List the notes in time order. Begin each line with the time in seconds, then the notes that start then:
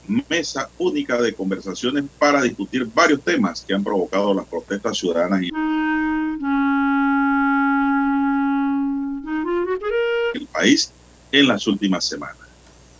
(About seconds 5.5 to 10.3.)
5.50 D#4
6.38 C#4
9.23 D#4
9.44 F4
9.65 F#4
9.81 G#4
9.90 A#4